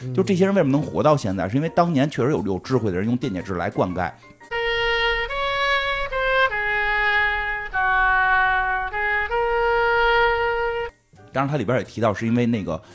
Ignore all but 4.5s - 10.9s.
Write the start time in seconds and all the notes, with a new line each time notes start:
4.51 A#4
5.28 C#5
6.11 C5
6.49 G#4
7.72 F#4
8.91 G#4
9.29 A#4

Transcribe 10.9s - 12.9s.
当然，它里边也提到，是因为那个